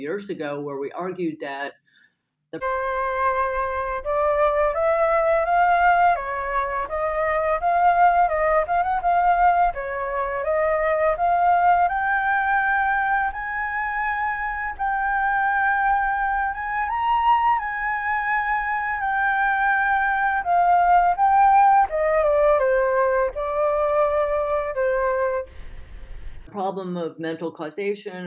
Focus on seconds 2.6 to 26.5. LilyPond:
\new Staff \with { instrumentName = "flute" } { \time 4/4 \tempo 4 = 84 c''2 d''4 e''4 | f''4 cis''4 dis''4 f''4 | dis''8 f''16 fis''16 f''4 cis''4 dis''4 | f''4 g''2 gis''4~ |
gis''4 g''2~ g''8 gis''8 | ais''4 gis''2 g''4~ | g''4 f''4 g''4 dis''8 d''8 | c''4 d''2 c''4 | }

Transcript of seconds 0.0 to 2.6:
years ago where we argued that the